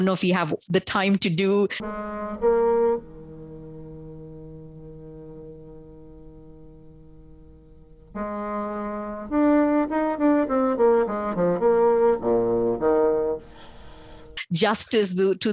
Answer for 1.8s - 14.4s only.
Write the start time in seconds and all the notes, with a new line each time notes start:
1.80 G#3
2.40 A#3
2.97 D#3
8.14 G#3
9.29 D4
9.90 D#4
10.18 D4
10.48 C4
10.77 A#3
11.06 G#3
11.35 F3
11.59 A#3
12.21 A#2
12.79 D#3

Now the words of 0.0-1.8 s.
know if you have the time to do